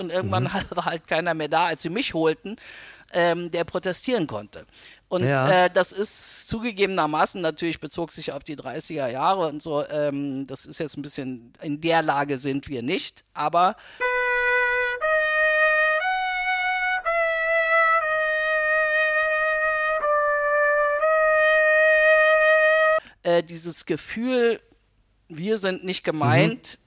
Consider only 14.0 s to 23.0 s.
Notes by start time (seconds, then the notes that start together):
14.00 B4
15.00 D#5
16.00 F#5
17.05 E5
18.00 D#5
20.01 D5
21.00 D#5